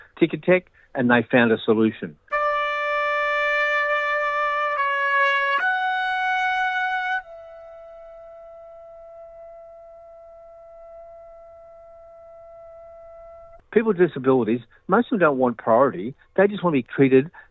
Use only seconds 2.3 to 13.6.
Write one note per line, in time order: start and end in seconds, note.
2.31 4.77 D5
4.77 5.59 C#5
5.59 7.22 F#5
7.22 13.59 E5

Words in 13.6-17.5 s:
People with disabilities, most of them don't want priority. They just want to be treated